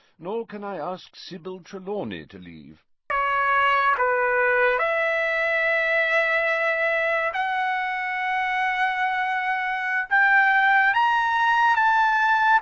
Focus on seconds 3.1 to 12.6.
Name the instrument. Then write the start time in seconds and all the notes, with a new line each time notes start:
trumpet
3.10 C#5
3.97 B4
4.78 E5
7.33 F#5
10.09 G5
10.94 A#5
11.75 A5